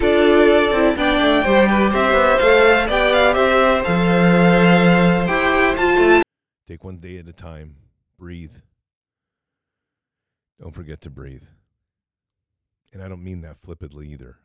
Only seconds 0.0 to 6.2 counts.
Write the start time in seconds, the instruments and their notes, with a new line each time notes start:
0.00 cello D4, viola F4, violin A4 D5
0.70 cello C4, viola E4
0.96 cello B3, viola D4, violin D5 G5
1.21 cello A3
1.44 cello G3, viola G4, violin C5
1.69 violin B4
1.90 cello C4, violin C5 E5
2.12 cello B3
2.38 cello A3, viola A4, violin F5
2.86 cello B3, viola G4, violin D5 G5
3.13 violin F5
3.33 cello C4, violin C5 E5
3.84 cello F3, viola A4, violin F5
5.26 cello E4, viola G4, violin G5
5.76 cello F4, viola F4, violin A5
5.97 cello A3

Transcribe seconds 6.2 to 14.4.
Take one day at a time. Breathe. Don't forget to breathe and I don't mean that flippantly either.